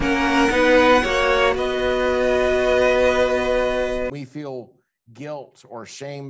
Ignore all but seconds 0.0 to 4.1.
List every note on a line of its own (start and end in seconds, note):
0.00 0.49 A#3
0.00 0.50 C#4
0.00 0.51 A#4
0.00 1.56 F#5
0.50 1.03 B3
0.50 1.02 D#4
0.50 1.02 B4
1.02 1.55 A#3
1.02 4.10 F#4
1.02 1.54 C#5
1.55 4.10 B3
1.55 4.10 B4
1.55 4.10 D#5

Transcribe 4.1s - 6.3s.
we feel guilt or shame